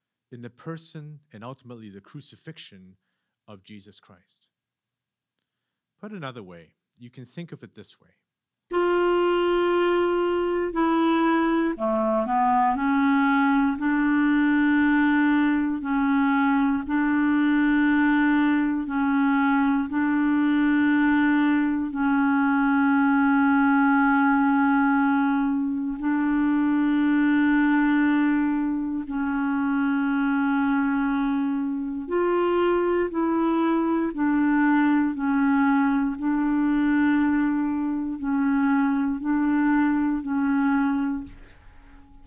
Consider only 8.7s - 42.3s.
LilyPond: \new Staff \with { instrumentName = "clarinet" } { \time 4/4 \tempo 4 = 59 f'2 e'4 a8 b8 | cis'4 d'2 cis'4 | d'2 cis'4 d'4~ | d'4 cis'2.~ |
cis'4 d'2. | cis'2. f'4 | e'4 d'4 cis'4 d'4~ | d'4 cis'4 d'4 cis'4 | }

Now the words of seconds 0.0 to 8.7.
in the person and ultimately the crucifixion of Jesus Christ. Put another way, you can think of it this way